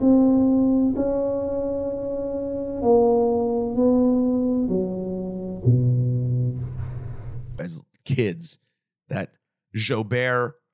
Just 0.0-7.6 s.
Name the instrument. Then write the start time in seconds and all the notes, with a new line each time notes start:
tuba
0.00 C4
0.95 C#4
2.81 A#3
3.75 B3
4.68 F#3
5.65 B2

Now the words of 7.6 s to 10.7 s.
as kids that Jobert